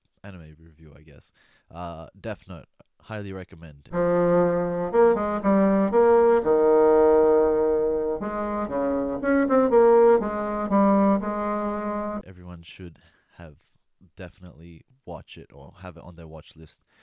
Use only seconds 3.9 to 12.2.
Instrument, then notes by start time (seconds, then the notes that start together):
bassoon
3.92 F3
4.92 A#3
5.14 G#3
5.42 G3
5.91 A#3
6.43 D#3
8.20 G#3
8.68 C#3
9.21 C#4
9.49 C4
9.70 A#3
10.19 G#3
10.69 G3
11.20 G#3